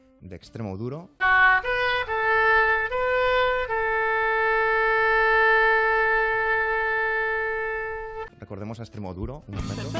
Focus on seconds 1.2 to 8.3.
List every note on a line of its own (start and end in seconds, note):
1.20 1.61 F#4
1.63 2.05 B4
2.07 2.90 A4
2.90 3.68 B4
3.68 8.26 A4